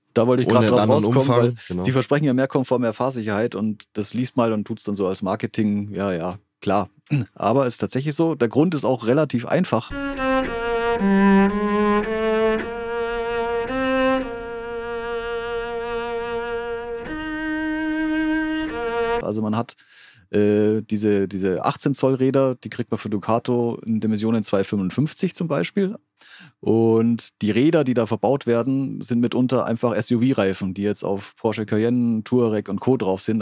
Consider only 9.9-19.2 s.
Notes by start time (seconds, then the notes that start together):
9.90 C#4
10.17 C4
10.46 A#3
10.99 G3
11.49 G#3
12.04 A3
12.61 A#3
13.68 C4
14.21 A#3
17.06 D#4
18.69 A#3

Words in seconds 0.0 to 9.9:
da wollte ich gerade drauf rauskommen, Umfang. weil genau. sie versprechen ja mehr Komfort, mehr Fahrsicherheit und das liest mal und tut es dann so als Marketing, ja, ja, klar. Aber es ist tatsächlich so, der Grund ist auch relativ einfach.